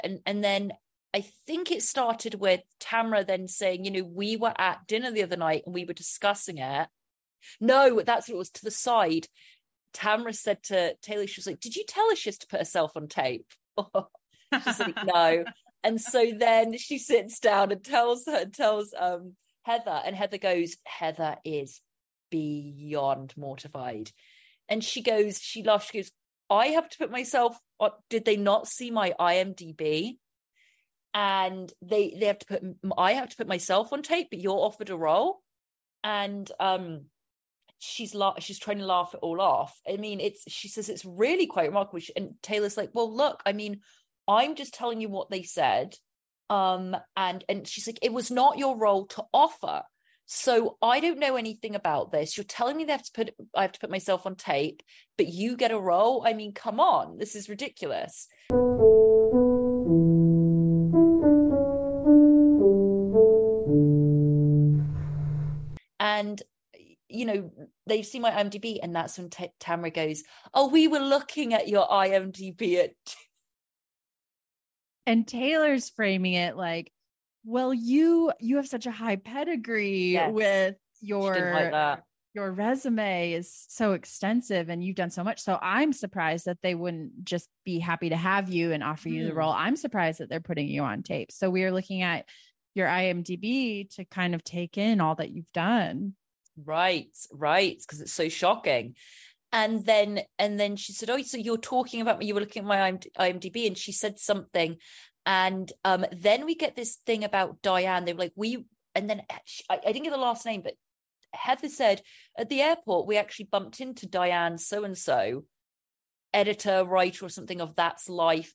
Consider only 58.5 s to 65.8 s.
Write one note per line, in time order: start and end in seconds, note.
58.50 58.77 B3
58.78 59.32 A3
59.32 59.85 B3
59.85 60.93 E3
60.93 61.20 E4
61.21 61.49 D4
61.50 62.04 C#4
62.04 62.58 D4
62.59 63.12 G3
63.12 63.66 A3
63.66 64.75 D3